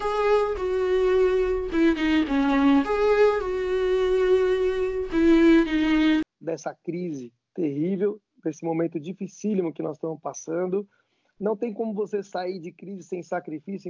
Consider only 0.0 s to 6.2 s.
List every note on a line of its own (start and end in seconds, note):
0.00 0.56 G#4
0.57 1.70 F#4
1.72 1.96 E4
1.96 2.24 D#4
2.27 2.84 C#4
2.85 3.40 G#4
3.40 5.10 F#4
5.12 5.66 E4
5.66 6.22 D#4